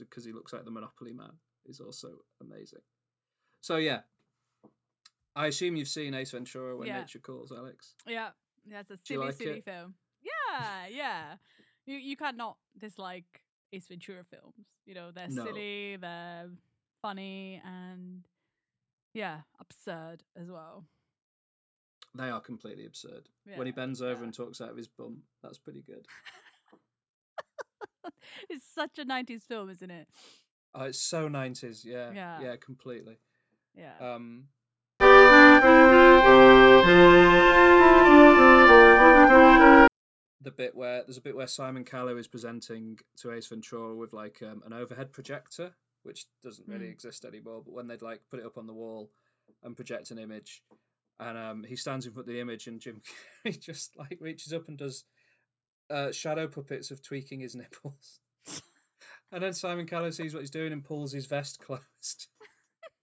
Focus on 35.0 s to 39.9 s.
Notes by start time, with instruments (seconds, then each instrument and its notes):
35.00 bassoon B3, clarinet G4, oboe D5, flute G5
35.29 clarinet D4
35.60 bassoon C4, clarinet E4, oboe C5
35.89 clarinet F4
36.22 bassoon C3, clarinet G4
36.82 bassoon F3, clarinet F4, flute A5
37.47 bassoon F4
37.79 bassoon E4
38.04 bassoon D4, oboe D5
38.36 bassoon C4
38.67 bassoon A#3, flute G5
38.97 bassoon B3, clarinet E4
39.13 clarinet D4
39.27 bassoon C4, clarinet E4, oboe C5
39.59 bassoon C#4, oboe A#4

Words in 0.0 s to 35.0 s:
because he looks like the Monopoly man is also amazing. So yeah, I assume you've seen Ace Ventura: When Yeah. Nature Calls, Alex. Yeah, that's a silly, like silly it? film. Yeah, yeah. You you cannot dislike Ace Ventura films. You know they're No. silly, they're funny, and yeah, absurd as well. They are completely absurd. when he bends over yeah. and talks out of his bum, that's pretty good. It's such a '90s film, isn't it? Oh, it's so nineties. Yeah, Yeah. yeah, completely. Yeah. um